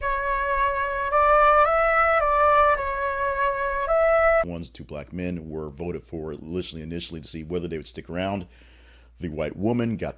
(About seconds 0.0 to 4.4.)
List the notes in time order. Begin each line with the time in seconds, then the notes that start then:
0.01 C#5
1.11 D5
1.65 E5
2.20 D5
2.76 C#5
3.87 E5